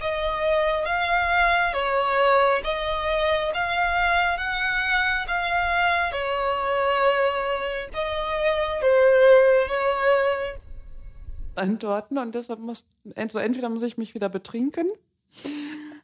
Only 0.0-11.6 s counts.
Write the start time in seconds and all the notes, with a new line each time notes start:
0.00 D#5
0.85 F5
1.73 C#5
2.64 D#5
3.54 F5
4.37 F#5
5.27 F5
6.12 C#5
7.93 D#5
8.81 C5
9.68 C#5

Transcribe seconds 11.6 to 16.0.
antworten. Und deshalb muss, also entweder muss ich mich wieder betrinken.